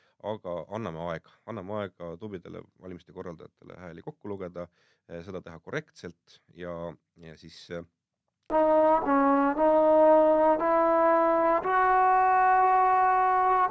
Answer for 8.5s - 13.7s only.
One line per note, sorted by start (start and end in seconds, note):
8.50 9.02 D#4
9.05 9.56 C#4
9.56 10.59 D#4
10.59 11.62 E4
11.63 13.70 F#4